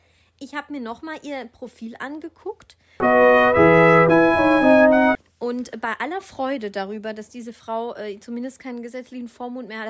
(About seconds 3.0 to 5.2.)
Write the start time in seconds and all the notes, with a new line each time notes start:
3.00 B3 F#4 B4 D#5
3.53 E3 G#4 E5
4.07 E4 G#5
4.34 D#4 C#5
4.60 C4 D#4 D#5
4.91 F#5